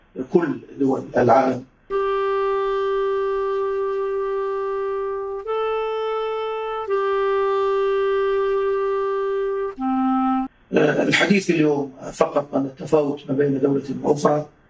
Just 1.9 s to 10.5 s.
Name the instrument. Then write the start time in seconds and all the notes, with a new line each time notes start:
clarinet
1.90 G4
5.45 A4
6.87 G4
9.77 C4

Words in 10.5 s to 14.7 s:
الحديث اليوم فقط عن التفاوت ما بين دولة وأخرى